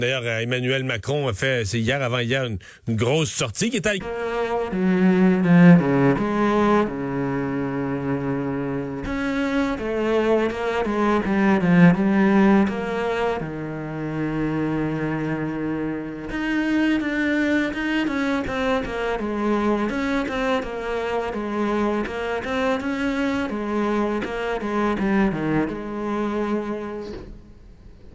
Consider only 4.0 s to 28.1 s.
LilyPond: \new Staff \with { instrumentName = "cello" } { \time 4/4 \tempo 4 = 83 ais4 fis4 f8 cis8 gis4 | cis2. cis'4 | a4 ais8 gis8 g8 f8 g4 | ais4 dis2.~ |
dis4 dis'4 d'4 dis'8 cis'8 | c'8 ais8 gis4 cis'8 c'8 ais4 | gis4 ais8 c'8 cis'4 gis4 | ais8 gis8 g8 dis8 gis2 | }